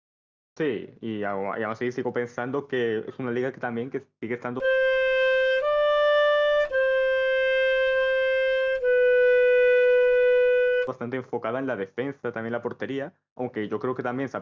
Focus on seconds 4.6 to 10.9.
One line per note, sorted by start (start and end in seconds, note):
4.60 5.61 C5
5.61 6.66 D5
6.70 8.81 C5
8.81 10.87 B4